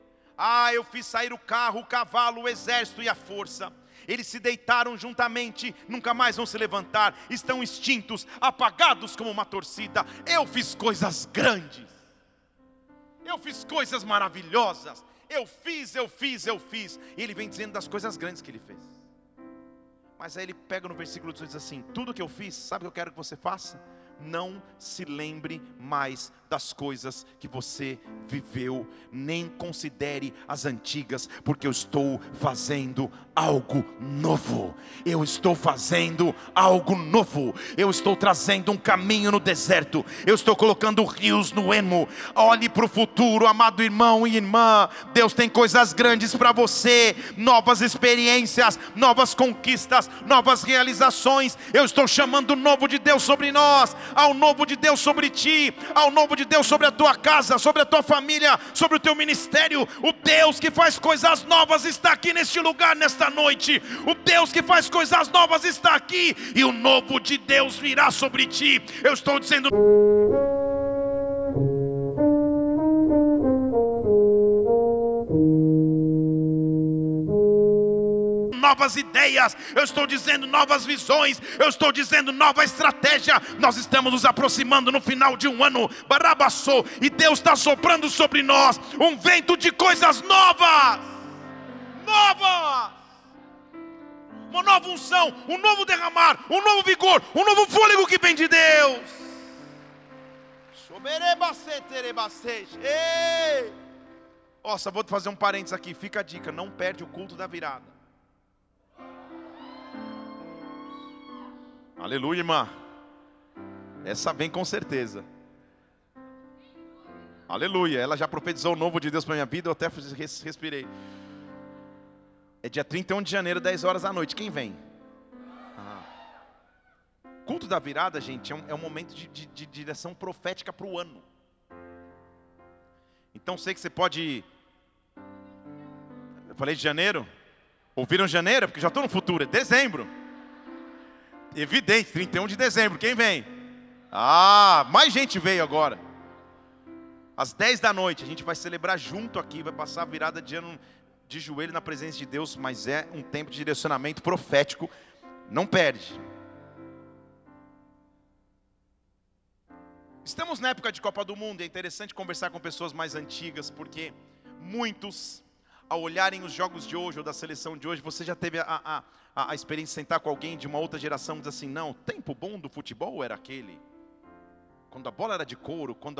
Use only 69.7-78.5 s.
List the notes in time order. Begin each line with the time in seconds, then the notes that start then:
69.71 G#3
70.30 C#4
71.54 C#3
72.17 D4
72.77 D#4
73.09 D4
73.42 C4
73.72 A#3
74.03 G#3
74.65 A#3
75.29 D#3
77.27 G#3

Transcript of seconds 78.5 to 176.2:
novas ideias, eu estou dizendo novas visões, eu estou dizendo nova estratégia. Nós estamos nos aproximando no final de um ano, barabassou, e Deus está soprando sobre nós um vento de coisas novas. Novas! uma nova unção, um novo derramar, um novo vigor, um novo fôlego que vem de Deus. Ei! Nossa, vou fazer um parênteses aqui, fica a dica, não perde o culto da virada. Aleluia, irmã. Essa vem com certeza. Aleluia. Ela já profetizou o novo de Deus para minha vida, eu até respirei. É dia 31 de janeiro, 10 horas da noite. Quem vem? Ah. Culto da virada, gente, é um, é um momento de, de, de direção profética para o ano. Então sei que você pode. Eu falei de janeiro? Ouviram janeiro? Porque já estou no futuro, é dezembro. Evidente, 31 de dezembro. Quem vem? Ah, mais gente veio agora. Às 10 da noite, a gente vai celebrar junto aqui, vai passar a virada de ano de joelho na presença de Deus, mas é um tempo de direcionamento profético. Não perde. Estamos na época de Copa do Mundo, é interessante conversar com pessoas mais antigas, porque muitos, ao olharem os jogos de hoje ou da seleção de hoje, você já teve a, a, a, a experiência de sentar com alguém de uma outra geração e dizer assim: não, o tempo bom do futebol era aquele quando a bola era de couro, quando